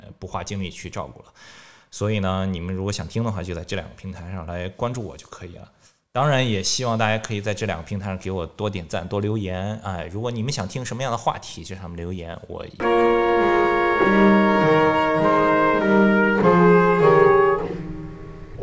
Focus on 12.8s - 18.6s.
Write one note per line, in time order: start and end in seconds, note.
12.80 13.39 A#3
12.80 14.00 F4
12.80 16.42 A#4
12.80 15.22 C#5
13.39 13.99 G#3
14.02 14.61 G3
14.02 16.40 D#4
14.61 15.20 D#3
15.20 15.79 G#3
15.20 15.80 C5
15.79 16.39 G3
15.79 16.40 A#4
16.40 17.00 F3
16.40 17.00 G#4
16.40 17.63 G#4
16.40 17.00 C5
17.00 17.60 D#3
17.00 17.60 G4
17.00 17.60 C#5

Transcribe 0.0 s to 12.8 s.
不花精力去照顾了。所以呢，你们如果想听的话，就在这两个平台上来关注我就可以了。当然，也希望大家可以在这两个平台上给我多点赞、多留言。哎，如果你们想听什么样的话题，这上面留言我